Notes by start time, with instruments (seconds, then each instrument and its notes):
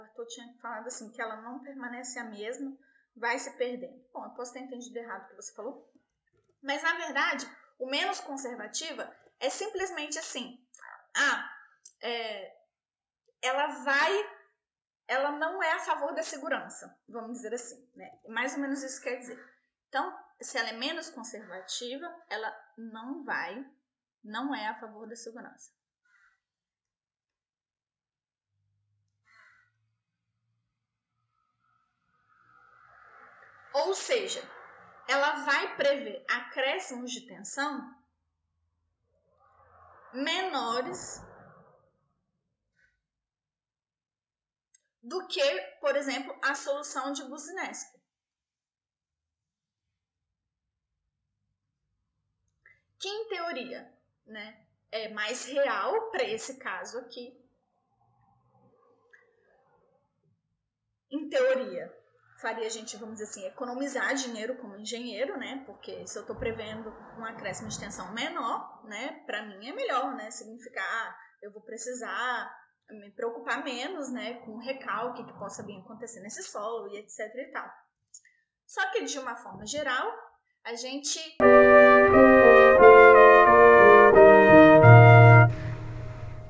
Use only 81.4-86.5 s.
81.40 tuba B3, trombone G4, horn D5, trumpet D5
82.11 tuba C4, horn C5, trumpet D#5
82.42 tuba A#3
82.77 tuba A3, trombone F4, trumpet F5
83.14 trumpet D#5
83.45 tuba A#3, horn A#4, trumpet D5
83.79 tuba G#3
84.14 tuba G3, trombone D#4, trumpet D#5
84.48 tuba D#3
84.81 tuba A#2, trumpet F5